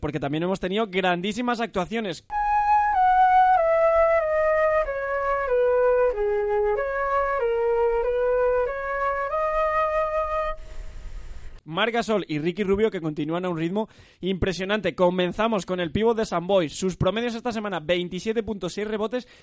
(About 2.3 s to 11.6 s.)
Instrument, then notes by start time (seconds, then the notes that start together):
flute
2.30 G#5
2.93 F#5
3.56 E5
4.20 D#5
4.85 C#5
5.47 B4
6.12 G#4
6.76 C#5
7.39 A#4
8.03 B4
8.66 C#5
9.29 D#5